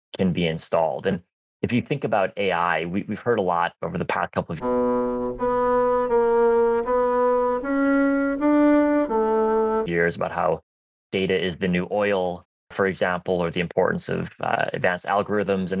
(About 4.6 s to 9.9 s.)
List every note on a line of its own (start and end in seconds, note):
4.60 5.32 B2
5.38 6.08 B3
6.08 6.83 A#3
6.85 7.60 B3
7.62 8.37 C#4
8.39 9.08 D4
9.08 9.83 A3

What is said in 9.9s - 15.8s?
years about how data is the new oil, for example, or the importance of uh, advanced algorithms, and